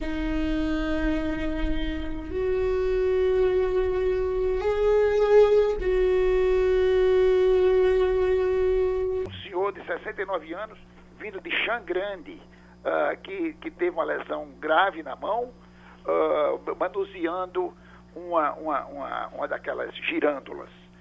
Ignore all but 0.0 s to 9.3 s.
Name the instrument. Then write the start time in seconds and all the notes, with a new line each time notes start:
viola
0.01 D#4
2.31 F#4
4.60 G#4
5.80 F#4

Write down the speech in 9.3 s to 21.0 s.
Um senhor de 69 anos, vindo de Xan Grande, uh, que, que teve uma lesão grave na mão, uh, manuseando uma, uma, uma, uma daquelas girândolas